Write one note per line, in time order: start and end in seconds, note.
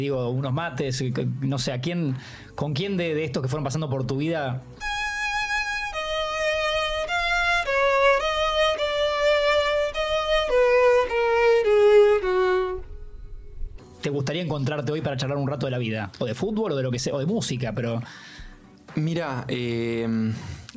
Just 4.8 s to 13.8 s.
4.80 5.92 G#5
5.92 7.07 D#5
7.08 7.65 F5
7.65 8.19 C#5
8.19 8.77 D#5
8.77 9.92 D5
9.94 10.49 D#5
10.49 11.06 B4
11.09 11.64 A#4
11.64 12.21 G#4
12.21 12.78 F#4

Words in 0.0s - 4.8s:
digo, unos mates, no sé, ¿a quién, con quién de, de estos que fueron pasando por tu vida